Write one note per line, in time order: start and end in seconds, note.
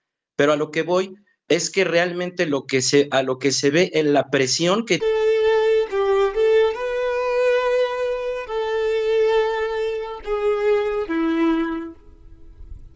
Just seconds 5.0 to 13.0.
5.00 5.87 A4
5.90 6.34 G4
6.34 6.74 A4
6.74 8.46 B4
8.46 10.20 A4
10.24 11.08 G#4
11.08 11.94 E4